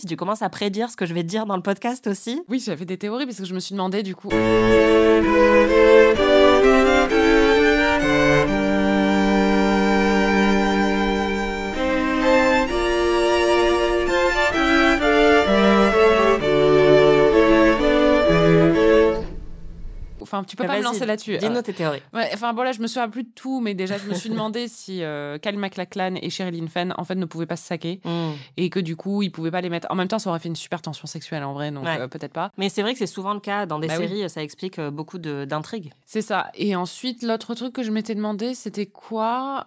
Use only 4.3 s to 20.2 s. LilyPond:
<<
  \new Staff \with { instrumentName = "violin" } { \time 4/4 \tempo 4 = 129 cis''2 b'4 c''4 | d''4 e''8 f''8 g''2 | fis''4 g''2.~ | g''1~ |
g''4 a''4 ais''2~ | ais''4 a''4 g''4 f''4 | e''2 d''2 | cis''4 d''2 cis''4 | }
  \new Staff \with { instrumentName = "violin" } { \time 4/4 a'2 b'4 a'4 | g'2 a'4. ais'8 | c''4 ais'2.~ | ais'1 |
c''2 d''2~ | d''4 c''8 d''8 e''4 d''4~ | d''4 cis''4 a'2~ | a'2 gis'4 a'4 | }
  \new Staff \with { instrumentName = "viola" } { \time 4/4 e'1 | d'4 c'8 d'8 e'4 d'4~ | d'1~ | d'1 |
dis'2 f'2~ | f'2 e'4 a'4 | ais'4 a'8 g'8 fis'2 | e'4 d'4 e'2 | }
  \new Staff \with { instrumentName = "cello" } { \time 4/4 a,4 a4 gis4 a4 | b4 c'4 cis'4 d'4 | d4 g2.~ | g1 |
c'2 ais2~ | ais4 f'4 cis'4 d'4 | g4 a4 d2 | a4 b4 e4 a4 | }
>>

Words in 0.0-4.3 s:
Si tu commences à prédire ce que je vais dire dans le podcast aussi, Oui, j'avais des théories parce que je me suis demandé du coup.